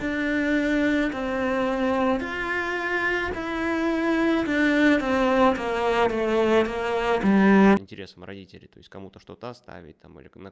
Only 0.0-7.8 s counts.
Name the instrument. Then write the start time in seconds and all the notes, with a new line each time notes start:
cello
0.00 D4
1.12 C4
2.20 F4
3.34 E4
4.46 D4
4.99 C4
5.56 A#3
6.10 A3
6.65 A#3
7.22 G3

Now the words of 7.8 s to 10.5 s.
интересом родителей, то есть кому-то что-то оставить там, или на